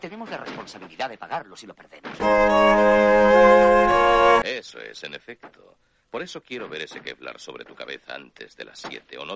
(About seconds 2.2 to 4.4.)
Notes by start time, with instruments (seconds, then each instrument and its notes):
2.20 cello G#3, trombone D#4, violin C5, flute G#5
2.49 violin C#5
2.76 violin C5
3.33 trombone F4
3.87 cello A#3, violin C#5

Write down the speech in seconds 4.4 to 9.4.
Eso es, en efecto. Por eso quiero ver ese Kevlar sobre tu cabeza antes de las siete, o no